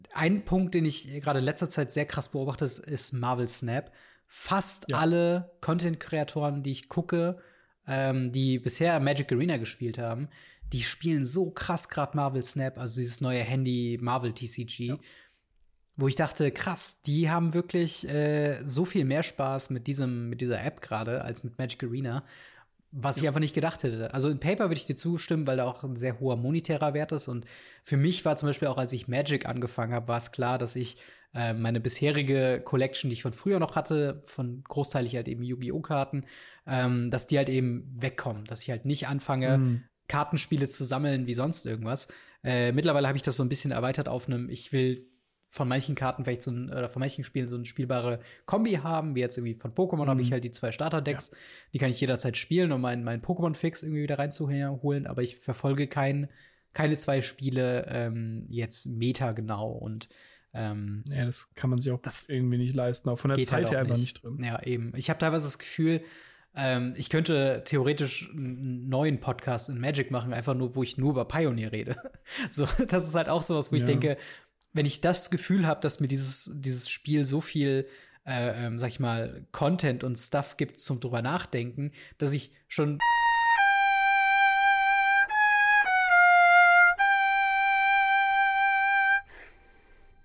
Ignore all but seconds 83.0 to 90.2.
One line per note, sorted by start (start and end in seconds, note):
83.00 83.57 A#5
83.57 85.27 G5
85.28 85.85 G#5
85.85 86.10 F#5
86.10 86.94 F5
86.98 89.24 G5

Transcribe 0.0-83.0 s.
Ein Punkt, den ich gerade in letzter Zeit sehr krass beobachte, ist Marvel Snap. Fast ja. alle Content-Kreatoren, die ich gucke, ähm, die bisher Magic Arena gespielt haben, die spielen so krass gerade Marvel Snap, also dieses neue Handy Marvel TCG. Ja. Wo ich dachte, krass, die haben wirklich äh, so viel mehr Spaß mit diesem, mit dieser App gerade als mit Magic Arena. Was ich einfach nicht gedacht hätte. Also in Paper würde ich dir zustimmen, weil da auch ein sehr hoher monetärer Wert ist. Und für mich war zum Beispiel auch, als ich Magic angefangen habe, war es klar, dass ich äh, meine bisherige Collection, die ich von früher noch hatte, von großteilig halt eben Yu-Gi-Oh! Karten, ähm, dass die halt eben wegkommen. Dass ich halt nicht anfange, mhm. Kartenspiele zu sammeln wie sonst irgendwas. Äh, mittlerweile habe ich das so ein bisschen erweitert auf einem, ich will von manchen Karten vielleicht so ein, oder von manchen Spielen so eine spielbare Kombi haben, wie jetzt irgendwie von Pokémon mhm. habe ich halt die zwei Starter-Decks, ja. die kann ich jederzeit spielen, um meinen mein Pokémon-Fix irgendwie wieder reinzuholen, aber ich verfolge kein, keine zwei Spiele ähm, jetzt meta genau und Ähm, ja, das kann man sich auch das irgendwie nicht leisten, auch von der geht Zeit halt her einfach nicht drin. Ja, eben. Ich habe teilweise das Gefühl, ähm, ich könnte theoretisch einen neuen Podcast in Magic machen, einfach nur, wo ich nur über Pioneer rede. so, das ist halt auch sowas, wo ich Ja. denke, wenn ich das Gefühl habe, dass mir dieses, dieses Spiel so viel, äh, ähm, sag ich mal, Content und Stuff gibt zum drüber nachdenken, dass ich schon